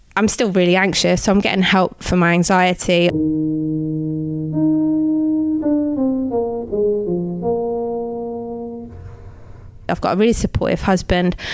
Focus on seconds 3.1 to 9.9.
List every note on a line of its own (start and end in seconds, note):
3.10 4.52 D#3
4.52 5.60 D#4
5.61 5.96 D4
5.96 6.30 C4
6.30 6.67 A#3
6.71 7.06 G#3
7.06 7.41 F3
7.41 8.86 A#3